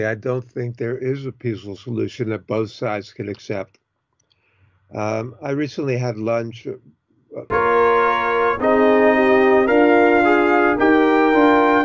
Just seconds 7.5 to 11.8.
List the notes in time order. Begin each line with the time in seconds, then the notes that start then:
7.50 A#3 F4 A#4 C#5
8.60 C4 D#4 G#4 D#5
9.15 G4
9.66 D4 F4 A#4 F5
10.24 G#4
10.75 D#4 G4 A#4 G5
11.33 D4 F4